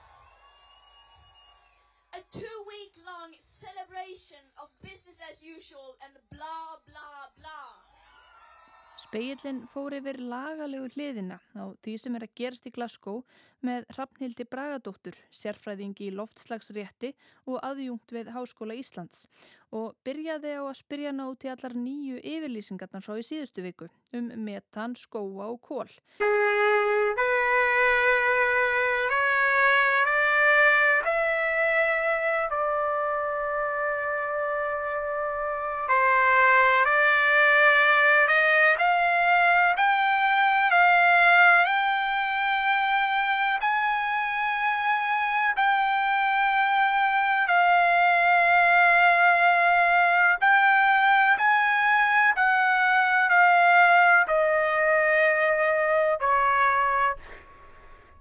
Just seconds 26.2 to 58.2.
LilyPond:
\new Staff \with { instrumentName = "trumpet" } { \time 4/4 \tempo 4 = 62 gis'4 b'2 cis''4 | d''4 e''4. d''4.~ | d''2 c''4 d''4~ | d''8 dis''8 f''4 g''4 f''4 |
g''2 gis''2 | g''2 f''2~ | f''4 g''4 gis''4 fis''4 | f''4 dis''2 cis''4 | }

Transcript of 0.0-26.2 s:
A two-week long celebration of business as usual and blah blah blah. Speillin fór yfir lagalegu hliðina á því sem er að gerast í Glasgow með Hrafnhildi Bragadóttur, sérfræðingi í loftslagsrétti og aðjungt við Háskóla Íslands og byrjaði á að spyrja ná til allar nýju yfirlýsingarnar frá í síðustu viku um metan, skóa og kól.